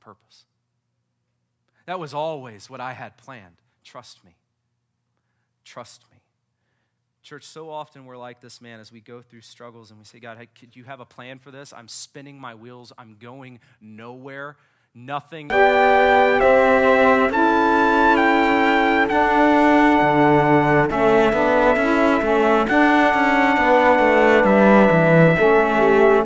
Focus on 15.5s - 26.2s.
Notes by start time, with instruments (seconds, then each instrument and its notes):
15.50 cello B3, saxophone G4, horn D5, trumpet G5
16.39 cello C4, horn C5, trumpet E5
17.28 cello C#4, saxophone E4, horn A4, trumpet A5
18.16 trumpet G5
19.08 saxophone D4, cello D4, trumpet F#5
20.02 cello D3
20.87 cello A3, saxophone C#4, trumpet E5
21.32 cello B3, saxophone D4
21.76 cello C#4, saxophone E4
22.21 cello A3, saxophone C#4
22.67 saxophone D4, cello D4, trumpet F#5
23.14 cello C#4
23.57 cello B3, horn B4
23.99 cello A3
24.44 cello G3, trumpet E5
24.90 cello E3
25.36 cello A3, saxophone C#4, horn A4
25.78 horn G4